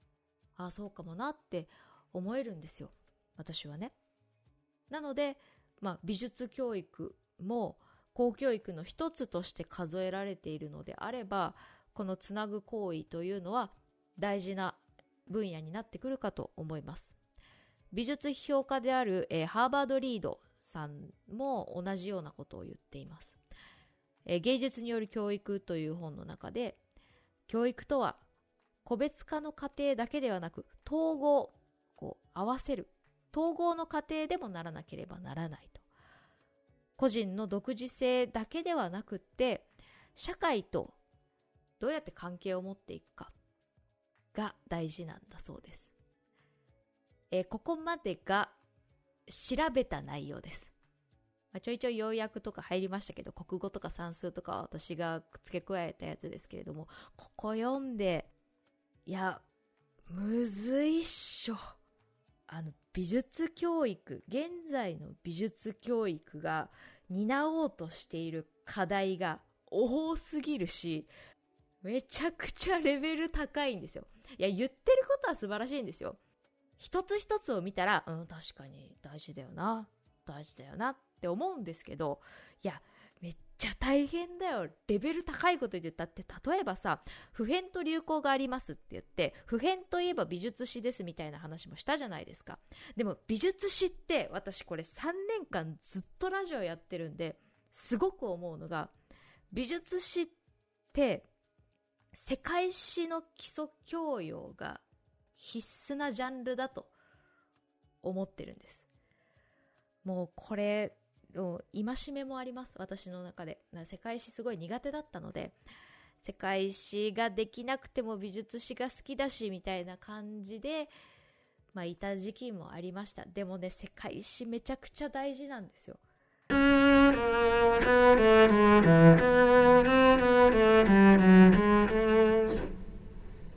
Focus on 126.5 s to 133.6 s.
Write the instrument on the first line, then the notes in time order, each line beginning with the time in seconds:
cello
126.50 C#4
127.13 A#3
127.85 B3
128.17 A3
128.49 G#3
128.84 E3
129.19 B3
129.85 C4
130.19 B3
130.52 A3
130.87 G3
131.19 F#3
131.54 G#3
131.88 A3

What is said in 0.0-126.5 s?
ああ、そうかもなって思えるんですよ。私はね。なので、まあ、美術教育も公教育の一つとして数えられているのであれば、このつなぐ行為というのは大事な分野になってくるかと思います。美術批評家である、えー、ハーバード・リードさんも同じようなことを言っています。えー、芸術による教育という本の中で、教育とは個別化の過程だけではなく、統合、こう、合わせる。統合の過程でもならなければならないと。個人の独自性だけではなくって、社会とどうやって関係を持っていくかが大事なんだそうです。えー、ここまでが調べた内容です。まあ、ちょいちょい要約とか入りましたけど、国語とか算数とか私が付け加えたやつですけれども、ここ読んでいや、むずいっしょ。あの、美術教育、現在の美術教育が担おうとしている課題が多すぎるし、めちゃくちゃレベル高いんですよ。いや、言ってることは素晴らしいんですよ。一つ一つを見たら、うん、確かに大事だよな。大事だよなって思うんですけど、いや、めっちゃ大変だよ。レベル高いこと言ったって、例えばさ、普遍と流行がありますって言って、普遍といえば美術史ですみたいな話もしたじゃないですか。でも美術史って私これ3年間ずっとラジオやってるんで、すごく思うのが、美術史って世界史の基礎教養が必須なジャンルだと思ってるんです。もうこれ、戒めもあります、私の中で。世界史すごい苦手だったので、世界史ができなくても美術史が好きだし、みたいな感じで、まあ、いた時期もありました。でもね、世界史めちゃくちゃ大事なんですよ。